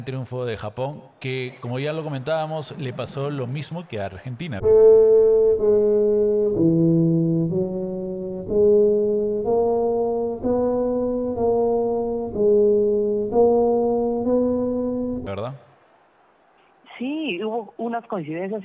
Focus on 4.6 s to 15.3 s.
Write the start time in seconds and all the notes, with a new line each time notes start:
4.61 A3
5.58 G#3
6.55 E3
7.49 F#3
8.48 G#3
9.44 A#3
10.43 B3
11.35 A#3
12.34 G#3
13.31 A#3
14.24 B3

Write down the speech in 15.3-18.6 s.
¿verdad? Sí, hubo unas coincidencias